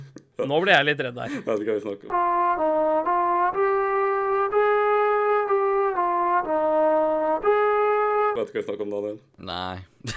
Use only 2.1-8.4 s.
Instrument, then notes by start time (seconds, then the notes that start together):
trombone
2.10 F4
2.57 D#4
3.05 F4
3.53 G4
4.51 G#4
5.47 G4
5.95 F4
6.44 D#4
7.42 G#4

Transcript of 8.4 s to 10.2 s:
snakker, om, Daniel? Nei.